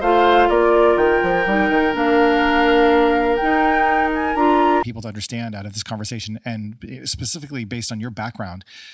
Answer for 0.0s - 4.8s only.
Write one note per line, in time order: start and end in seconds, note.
0.00 0.49 A3
0.00 1.47 F4
0.00 0.48 C5
0.00 0.49 F5
0.49 0.96 A#3
0.49 4.83 A#4
0.49 0.97 D5
0.96 1.20 D#3
0.96 1.94 G5
1.22 1.46 F3
1.46 1.69 G3
1.46 1.92 D#4
1.69 1.93 D#3
1.92 3.39 A#3
1.92 3.37 D4
1.92 3.36 F5
3.36 4.36 D#4
3.36 4.09 G5
3.42 4.35 D#4
4.14 4.35 G#5
4.35 4.83 D4
4.35 4.83 F4
4.35 4.83 A#5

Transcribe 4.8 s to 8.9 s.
people to understand out of this conversation, and specifically based on your background,